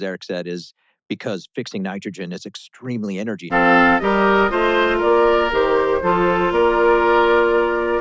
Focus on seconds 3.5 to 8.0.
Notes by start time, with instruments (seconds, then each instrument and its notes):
3.50 bassoon F3, clarinet C4, oboe A4, flute F5
3.99 bassoon G3, clarinet G4, oboe A#4, flute D#5
4.49 bassoon A3, clarinet F4, oboe C5
4.97 oboe A#4, flute D5
5.04 bassoon A#3
5.51 bassoon D#3, clarinet G4, flute C5
6.02 bassoon F3, clarinet F4, oboe A4
6.51 bassoon A#3, oboe A#4, flute D5